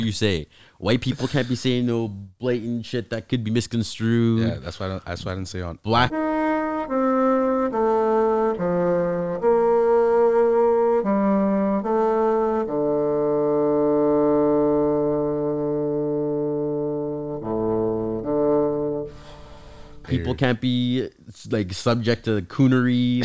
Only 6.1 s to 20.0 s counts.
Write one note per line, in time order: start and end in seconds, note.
6.10 6.88 D#4
6.88 7.70 C4
7.71 8.54 A3
8.58 9.40 F3
9.40 11.03 A#3
11.03 11.82 G3
11.82 12.65 A3
12.66 17.39 D3
17.40 18.22 A2
18.22 19.04 D3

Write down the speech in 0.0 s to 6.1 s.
you say. White people can't be saying no blatant shit that could be misconstrued. Yeah, that's why I don't, that's why I didn't say on Black